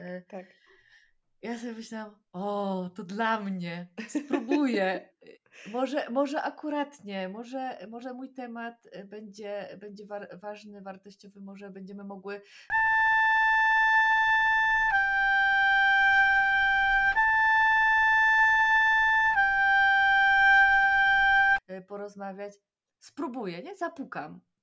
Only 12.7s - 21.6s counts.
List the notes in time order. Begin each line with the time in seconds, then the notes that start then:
12.70 A5
14.91 G5
17.14 A5
19.35 G5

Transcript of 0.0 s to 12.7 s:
tak, tak. Ja sobie myślałam, o, to dla mnie, spróbuję. może, może akuratnie, może, może mój temat będzie, będzie war, ważny, wartościowy, może będziemy mogły